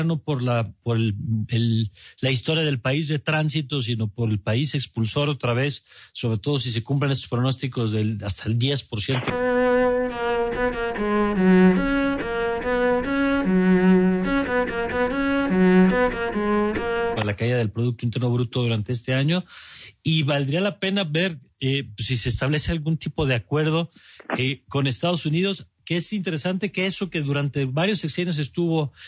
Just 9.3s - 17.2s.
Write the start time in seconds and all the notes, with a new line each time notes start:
9.30 B3
10.10 A#3
10.55 B3
10.73 A#3
10.97 G#3
11.36 F#3
11.76 C#4
12.21 A#3
12.62 B3
13.04 C#4
13.44 F#3
14.24 C#4
14.46 B3
14.68 A#3
14.91 B3
15.10 C#4
15.49 F#3
15.90 B3
16.12 A#3
16.33 G#3
16.77 A#3